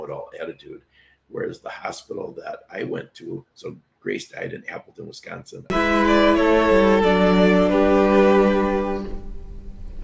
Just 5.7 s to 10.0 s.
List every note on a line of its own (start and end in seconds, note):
5.70 6.36 G#3
5.70 7.04 E4
5.70 6.37 B4
5.70 6.03 E5
6.07 6.34 D5
6.34 6.69 A3
6.34 7.70 A4
6.34 7.01 C#5
6.69 7.02 G3
7.03 7.70 F#3
7.03 9.04 D4
7.03 7.68 D5
7.68 9.04 G3
7.68 9.04 G4
7.68 9.02 B4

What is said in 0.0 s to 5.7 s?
it all attitude. Whereas the hospital that I went to, so Grace died in Appleton, Wisconsin.